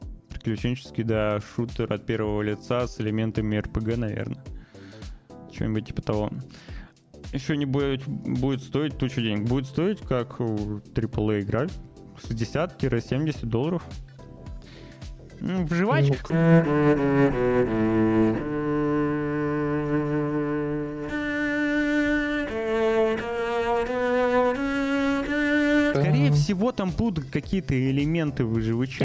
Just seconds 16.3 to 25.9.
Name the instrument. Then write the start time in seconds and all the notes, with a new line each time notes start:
cello
16.30 E3
16.64 D3
16.96 C#3
17.31 B2
17.65 A2
18.39 D3
21.09 D4
22.49 A3
23.19 A#3
23.86 B3
24.55 C#4
25.26 D4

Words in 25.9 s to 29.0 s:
скорее всего, там будут какие-то элементы выживача.